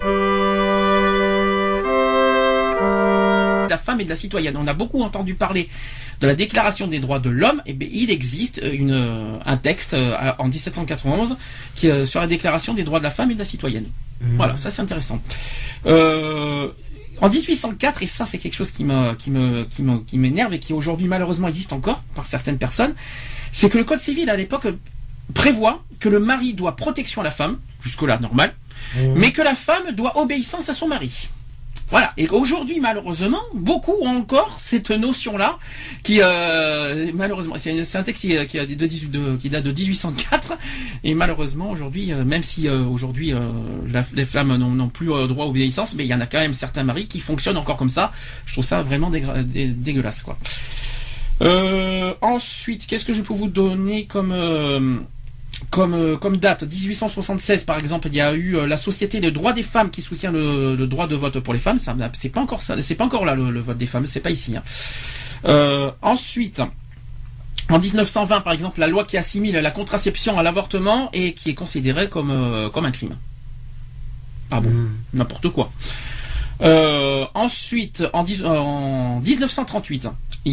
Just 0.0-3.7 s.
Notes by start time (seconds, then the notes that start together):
0.00 G3 G4 B4 D5
1.82 C4 C5 E5
2.76 G3 A#4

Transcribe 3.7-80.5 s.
la femme et de la citoyenne. On a beaucoup entendu parler de la Déclaration des droits de l'homme. Et eh il existe une, un texte euh, en 1791 qui est sur la Déclaration des droits de la femme et de la citoyenne. Mmh. Voilà, ça c'est intéressant. Euh, en 1804, et ça c'est quelque chose qui me qui me qui m'énerve et qui aujourd'hui malheureusement existe encore par certaines personnes, c'est que le code civil à l'époque prévoit que le mari doit protection à la femme, jusque là normal, Mmh. mais que la femme doit obéissance à son mari. Voilà. Et aujourd'hui, malheureusement, beaucoup ont encore cette notion-là, qui euh, malheureusement, c'est un texte qui, qui, de, qui, date de 1804, et malheureusement aujourd'hui, euh, même si euh, aujourd'hui euh, les femmes n'ont plus droit à obéissance, mais il y en a quand même certains maris qui fonctionnent encore comme ça. Je trouve ça vraiment dégueulasse, quoi. Ensuite, qu'est-ce que je peux vous donner comme comme, euh, comme date? 1876 par exemple, il y a eu euh, la Société des droits des femmes qui soutient le, le droit de vote pour les femmes. Ça, c'est pas encore ça, c'est pas encore là le, vote des femmes, c'est pas ici. Hein. Euh, ensuite. En 1920, par exemple, la loi qui assimile la contraception à l'avortement et qui est considérée comme, euh, comme un crime. Ah bon, hmm. n'importe quoi. Euh, ensuite, en, en, 1938, il